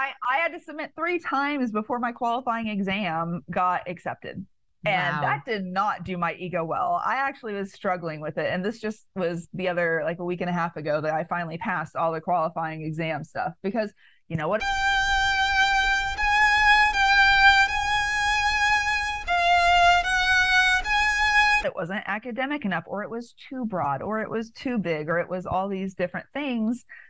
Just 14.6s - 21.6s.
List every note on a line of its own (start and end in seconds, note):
14.60 16.16 G5
16.17 16.93 G#5
16.93 17.67 G5
17.67 19.23 G#5
19.27 20.03 F5
20.03 20.81 F#5
20.84 21.62 G#5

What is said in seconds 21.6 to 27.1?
It wasn't academic enough, or it was too broad, or it was too big, or it was all these different things.